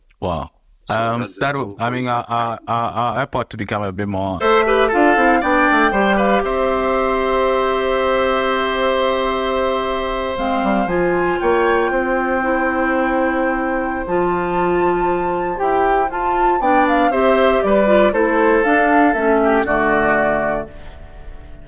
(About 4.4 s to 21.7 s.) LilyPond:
<<
  \new Staff \with { instrumentName = "flute" } { \time 4/4 \tempo 4 = 118 e''4 f''4 g''4. f''8 | e''1~ | e''2.~ e''8. f''16~ | f''8. gis''4 g''2~ g''16~ |
g''2. a''4~ | a''2 g''4 a''4 | g''8 f''8 e''4 d''4 c''4 | f''4 e''4 d''2 | }
  \new Staff \with { instrumentName = "oboe" } { \time 4/4 c''8 b'8 a'4 d''4 c''8 b'8 | c''1~ | c''1~ | c''4.~ c''16 cis''4 c''4~ c''16~ |
c''1~ | c''1 | d''4 c''4 b'4 a'4~ | a'4. g'8 fis'2 | }
  \new Staff \with { instrumentName = "clarinet" } { \time 4/4 a'8 g'8 f'8 e'8 d'4 g'4~ | g'1~ | g'2.~ g'8. c'16~ | c'8. f'2. e'16~ |
e'2. f'4~ | f'2 g'4 f'4 | d'4 g'4. f'8 e'4 | d'4 cis'4 a2 | }
  \new Staff \with { instrumentName = "bassoon" } { \time 4/4 a4 d'8 c'8 b8 a8 g4 | c'1~ | c'2.~ c'8. gis16~ | gis16 g8 f4 ais4 c'4~ c'16~ |
c'2. f4~ | f2 e'4 f'4 | b4 c'4 g4 a4 | d'4 a4 d2 | }
>>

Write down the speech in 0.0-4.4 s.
Wow. So um, that will, I mean, our, our, our, airport to become a bit more